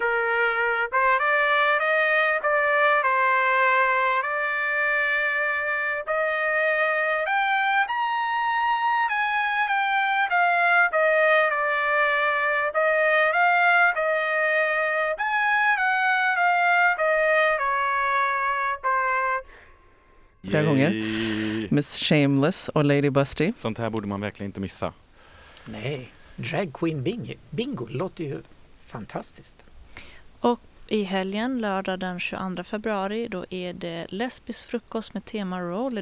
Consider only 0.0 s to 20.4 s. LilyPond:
\new Staff \with { instrumentName = "trumpet" } { \time 4/4 \tempo 4 = 99 ais'4. c''8 d''4 dis''4 | d''4 c''2 d''4~ | d''2 dis''2 | g''4 ais''2 gis''4 |
g''4 f''4 dis''4 d''4~ | d''4 dis''4 f''4 dis''4~ | dis''4 gis''4 fis''4 f''4 | dis''4 cis''2 c''4 | }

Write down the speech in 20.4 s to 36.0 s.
flera gånger. Yay! Miss Shameless och Lady Busty. Sånt här borde man verkligen inte missa. Nej, Drag Queen Bingo, bingo låter ju fantastiskt. Och i helgen, lördag den 22 februari, då är det lesbisk frukost med tema roller